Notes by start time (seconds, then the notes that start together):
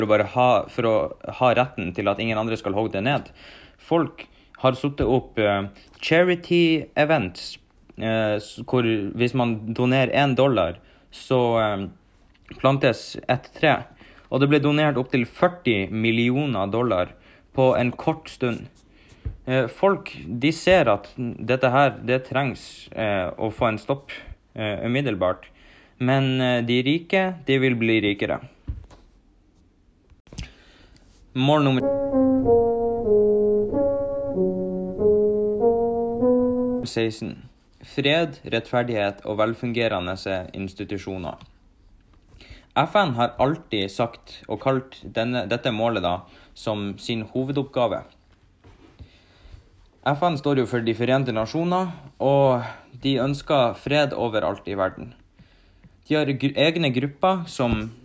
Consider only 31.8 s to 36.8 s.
31.80 C#4
32.11 C4
32.45 A#3
33.03 G#3
33.72 C#4
34.34 F#3
34.98 G#3
35.60 A#3
36.20 B3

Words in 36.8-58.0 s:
16. Fred, rettferdighet og velfungerende institusjoner. FN har alltid sagt og kalt denne, dette målet da som sin hovedoppgave. FN står jo for De forente nasjoner, og de ønsker fred overalt i verden. De har gr egne grupper som